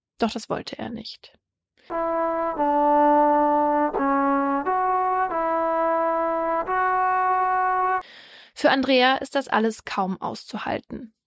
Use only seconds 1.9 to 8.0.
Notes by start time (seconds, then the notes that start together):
1.90 E4
2.56 D4
3.97 C#4
4.65 F#4
5.29 E4
6.66 F#4